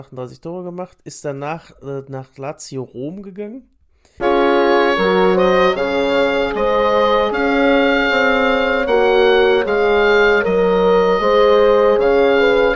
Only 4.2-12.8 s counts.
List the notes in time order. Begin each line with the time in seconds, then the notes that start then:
4.20 C#4 F4 G#4 C#5
4.96 F#3 F#4 A#4
5.34 C5 D#5
5.74 C#3 G#4 C#5 F5
6.54 G#3 C5 D#5
7.31 C#4 C#5 F5
8.10 C4
8.86 A#3 F#4 F#5
9.64 G#3 G#4 F5
10.42 F#3 A#4 D#5
11.19 G#3 G#4 C5
11.97 C#3 C#5 F5
12.39 B4